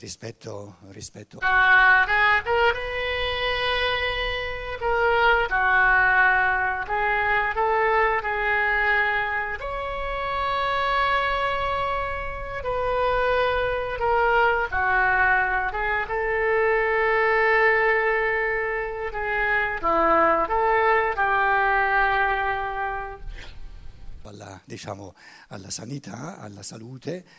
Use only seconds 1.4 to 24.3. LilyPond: \new Staff \with { instrumentName = "oboe" } { \time 4/4 \tempo 4 = 88 fis'4 gis'8 ais'8 b'2~ | b'4 ais'4 fis'2 | gis'4 a'4 gis'2 | cis''1~ |
cis''8 b'2 ais'4 fis'8~ | fis'4 gis'8 a'2~ a'8~ | a'2 gis'4 e'4 | a'4 g'2. | }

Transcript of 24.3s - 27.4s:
alla, diciamo, alla sanità, alla salute